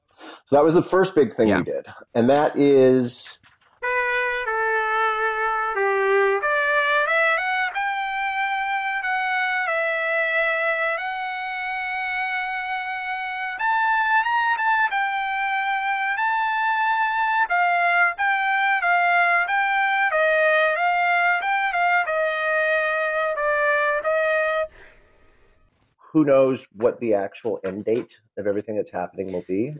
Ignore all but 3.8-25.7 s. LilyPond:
\new Staff \with { instrumentName = "trumpet" } { \time 4/4 \tempo 4 = 92 b'4 a'2 g'4 | d''4 e''8 fis''8 g''2 | fis''4 e''2 fis''4~ | fis''2. a''4 |
ais''8 a''8 g''2 a''4~ | a''4 f''4 g''4 f''4 | g''4 dis''4 f''4 g''8 f''8 | dis''2 d''4 dis''4 | }